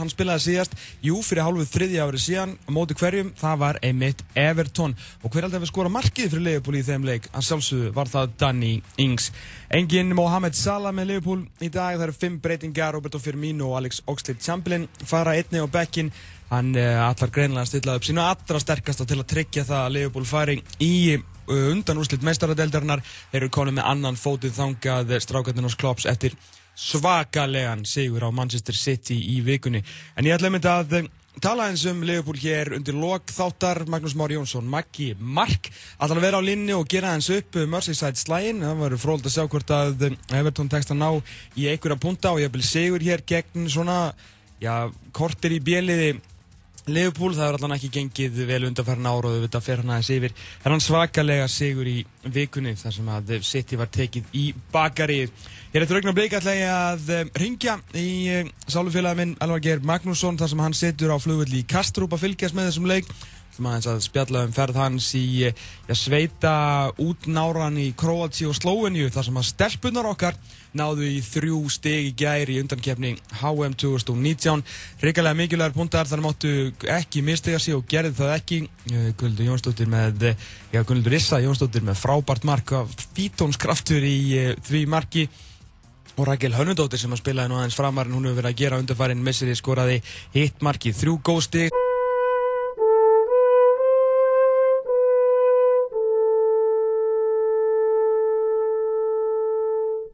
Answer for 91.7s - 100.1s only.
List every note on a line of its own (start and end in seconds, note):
91.70 92.76 B4
92.77 93.26 A4
93.26 93.77 B4
93.77 94.82 C5
94.85 95.90 B4
95.92 100.13 A4